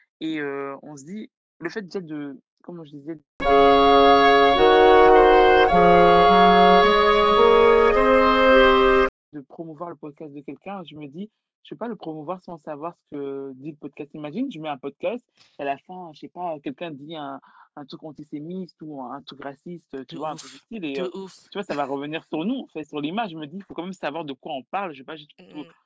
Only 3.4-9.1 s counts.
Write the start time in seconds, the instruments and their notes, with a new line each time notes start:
3.40 bassoon C#3, clarinet G#4, oboe C#5, flute F5
4.54 bassoon D#3, clarinet F#4, flute F#5
5.14 oboe C5
5.67 bassoon F3, clarinet G#4, oboe C#5, flute F5
6.28 bassoon F#3
6.82 bassoon G#3, flute D#5
7.36 bassoon A#3
7.93 bassoon C4, oboe C5
8.51 clarinet G4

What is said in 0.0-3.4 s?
et heu, on se dit le fait déjà de comme je disais,